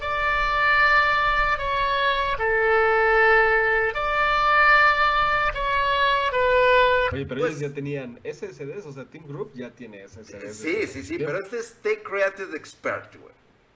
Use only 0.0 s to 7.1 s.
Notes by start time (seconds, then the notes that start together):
0.00 D5
1.58 C#5
2.38 A4
3.94 D5
5.54 C#5
6.32 B4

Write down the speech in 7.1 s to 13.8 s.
Oye, pero ellos pues, ya tenían SSDs, o sea, Team Group ya tiene SSDs. Sí, sí, sí, pero este es Tech Created Expert, güey.